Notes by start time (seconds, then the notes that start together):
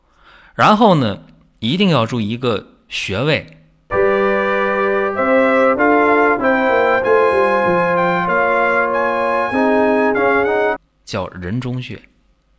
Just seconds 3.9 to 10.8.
3.90 G3 G4 B4 D5
5.14 C4 C5 E5
5.75 D4 F4 A4 F5
6.38 C4 E4 C5 G5
6.69 A#3
7.02 A3 F4 G#5
7.31 G3
7.65 F3
7.96 G5
8.24 A#3 C#5 F5
8.92 G#5
9.50 C4 D#4 G#4
10.14 C#4 F5
10.44 D#4 F#5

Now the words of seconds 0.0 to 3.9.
然后呢，一定要注意一个穴位。